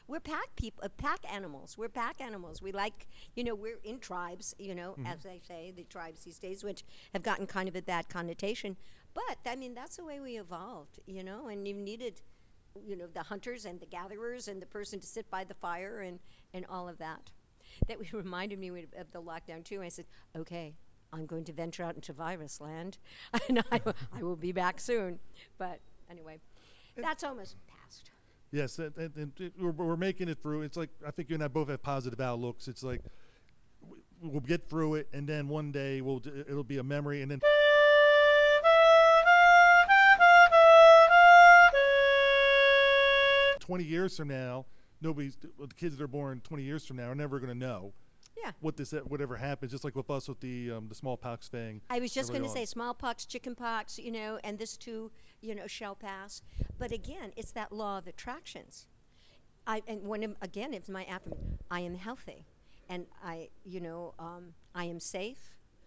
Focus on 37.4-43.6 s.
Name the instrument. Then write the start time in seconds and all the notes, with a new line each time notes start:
clarinet
37.42 D5
38.63 E5
39.24 F5
39.87 G5
40.18 F5
40.50 E5
41.09 F5
41.72 C#5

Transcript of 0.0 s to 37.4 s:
We're pack people, uh, pack animals. We're pack animals. We like, you know, we're in tribes, you know, as they say, the tribes these days, which have gotten kind of a bad connotation. But I mean, that's the way we evolved, you know, and you needed, you know, the hunters and the gatherers and the person to sit by the fire and, and all of that. That reminded me of the lockdown too. I said, okay, I'm going to venture out into virus land, and I, I will be back soon. But anyway, that's almost past. Yes, and, and, it- we're, we're making it through. It's like I think you and I both have positive outlooks. It's like we'll get through it, and then one day we'll it'll be a memory, and then